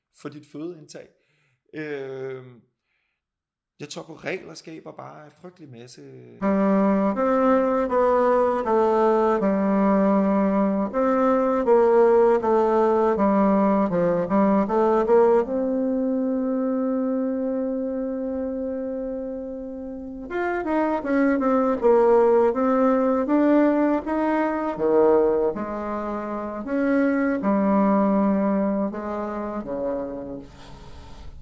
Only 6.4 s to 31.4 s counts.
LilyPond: \new Staff \with { instrumentName = "bassoon" } { \time 4/4 \tempo 4 = 80 g4 c'4 b4 a4 | g2 c'4 ais4 | a4 g4 f8 g8 a8 ais8 | c'1~ |
c'2~ c'8 f'8 dis'8 cis'8 | c'8 ais4 c'4 d'4 dis'8~ | dis'8 dis4 gis4. cis'4 | g2 gis4 cis4 | }